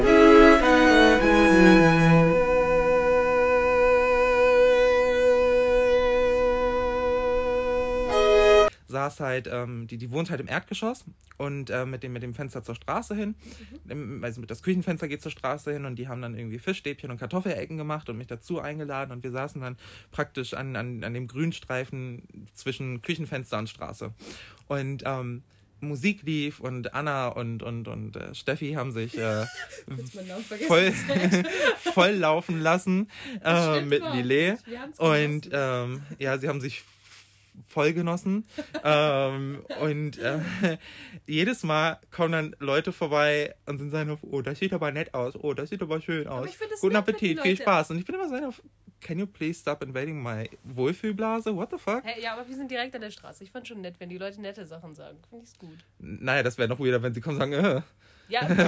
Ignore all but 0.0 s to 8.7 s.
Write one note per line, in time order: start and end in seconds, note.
0.00 0.60 C#4
0.00 0.58 G#4
0.00 0.63 E5
0.07 0.60 E4
0.60 0.88 B3
0.60 1.18 D#4
0.60 8.68 B4
0.60 1.20 F#5
0.88 1.17 A3
1.20 1.50 G#3
1.20 2.34 E4
1.20 2.34 G#5
1.50 1.78 F#3
1.79 2.32 E3
2.32 8.66 B3
2.32 8.09 D#4
2.32 8.10 F#5
8.09 8.67 G#4
8.09 8.68 D#5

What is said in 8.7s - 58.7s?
saß halt, ähm, die, die wohnt halt im Erdgeschoss und äh, mit, dem, mit dem Fenster zur Straße hin. Im- Also mit das Küchenfenster geht zur Straße hin und die haben dann irgendwie Fischstäbchen und Kartoffelecken gemacht und mich dazu eingeladen und wir saßen dann praktisch an, an, an dem Grünstreifen zwischen Küchenfenster und Straße. Und ähm, Musik lief und Anna und, und, und äh, Steffi haben sich äh, voll, voll laufen lassen äh, mit überhaupt Lillet. Und ähm, ja, sie haben sich voll genossen. ähm, und äh, jedes Mal kommen dann Leute vorbei und sind so auf, oh, das sieht aber nett aus, oh, das sieht aber schön aus. Guten nett, Appetit, viel Spaß. Und ich bin immer so auf, can you please stop invading my Wohlfühlblase? What the fuck? Hey, ja, aber wir sind direkt an der Straße. Ich fand schon nett, wenn die Leute nette Sachen sagen. Finde ich's gut. Naja, das wäre noch weirder, wenn sie kommen und sagen, äh, Ja,